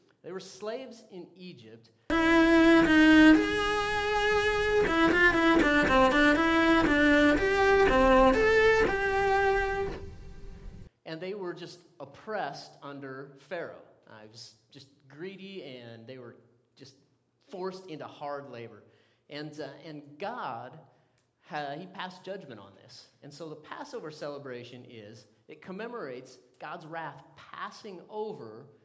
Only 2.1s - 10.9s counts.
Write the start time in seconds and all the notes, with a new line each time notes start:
2.10 E4
2.85 D#4
3.35 G#4
4.86 E4
5.12 F4
5.34 E4
5.62 D4
5.88 C4
6.11 D4
6.35 E4
6.87 D4
7.37 G4
7.89 C4
8.34 A4
8.87 G4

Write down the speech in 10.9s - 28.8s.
and they were just oppressed under Pharaoh. Uh, was just greedy, and they were just forced into hard labor. And, uh, and God, he passed judgment on this. And so the Passover celebration is, it commemorates God's wrath passing over